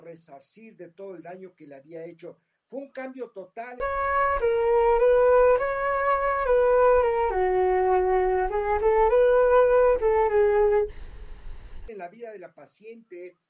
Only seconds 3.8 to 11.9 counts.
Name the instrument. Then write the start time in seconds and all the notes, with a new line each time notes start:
flute
3.80 C#5
4.40 A#4
4.98 B4
5.58 C#5
6.45 B4
7.02 A#4
7.30 F#4
8.49 G#4
8.81 A4
9.09 B4
10.00 A4
10.29 G#4